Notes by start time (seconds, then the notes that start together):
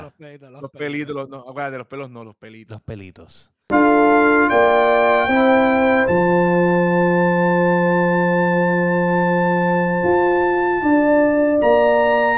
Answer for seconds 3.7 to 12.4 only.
3.70 D4 F4 A4 F5
4.49 A#3 D5 G5
5.27 C4 E4 C5
6.07 F3 F4 A5
10.03 F4
10.82 D4 D5
11.61 A#3 A#5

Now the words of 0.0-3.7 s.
los pelitos, los Los pelitos. pelitos, los, no, acuérdate, los pelos no, los pelitos. Los pelitos.